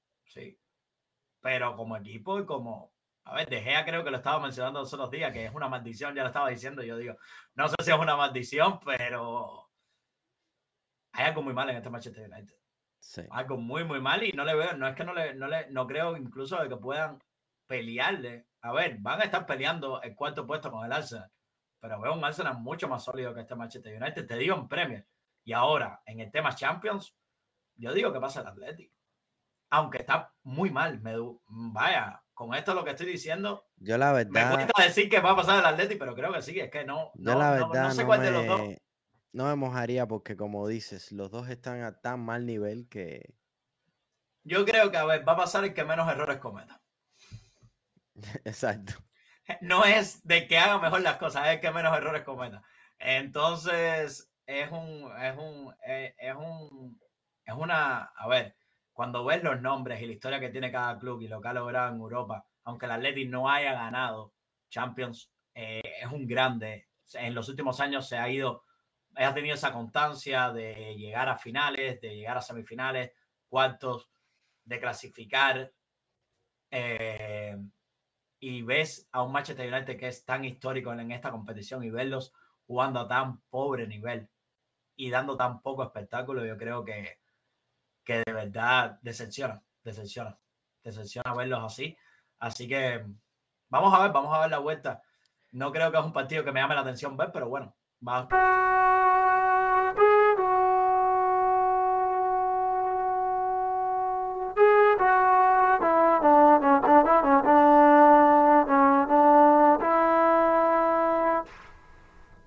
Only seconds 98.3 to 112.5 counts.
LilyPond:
\new Staff \with { instrumentName = "trombone" } { \time 4/4 \tempo 4 = 146 fis'1 | gis'4 fis'2.~ | fis'1~ | fis'2.~ fis'16 gis'8.~ |
gis'16 fis'2 e'4 d'8.~ | d'16 cis'8 d'8 e'8 cis'8 d'4.~ d'16~ | d'4~ d'16 cis'4 d'4.~ d'16 | e'1 | }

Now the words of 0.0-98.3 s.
sí. Pero como equipo y como, A ver, De Gea creo que lo estaba mencionando los otros días, que es una maldición, ya lo estaba diciendo. Yo digo, no sé si es una maldición, pero hay algo muy mal en este Manchester United. Sí. Algo muy, muy mal y no le veo, no es que no le, no le, no creo incluso de que puedan pelearle. A ver, van a estar peleando el cuarto puesto con el Arsenal, pero veo un Arsenal mucho más sólido que este Manchester United. Te digo en Premier. Y ahora, en el tema Champions, yo digo que pasa el Atlético. Aunque está muy mal. Me, vaya, con esto lo que estoy diciendo. Yo la verdad. Me cuesta decir que va a pasar el Atlético, pero creo que sí. Es que no. Yo la verdad. No, sé cuál de los dos no me mojaría porque, como dices, los dos están a tan mal nivel que. Yo creo que, a ver, va a pasar el que menos errores cometa. Exacto. No es de que haga mejor las cosas, es el que menos errores cometa. Entonces, es un, es un, eh, es un, es una, a ver, cuando ves los nombres y la historia que tiene cada club y lo que ha logrado en Europa, aunque el Atleti no haya ganado Champions, eh, es un grande. En los últimos años se ha ido has tenido esa constancia de llegar a finales, de llegar a semifinales, cuartos, de clasificar. Eh, y ves a un Manchester United que es tan histórico en esta competición y verlos jugando a tan pobre nivel y dando tan poco espectáculo, yo creo que, que de verdad decepciona, decepciona, decepciona verlos así. Así que vamos a ver, vamos a ver la vuelta. No creo que es un partido que me llame la atención ver, pero bueno, Va,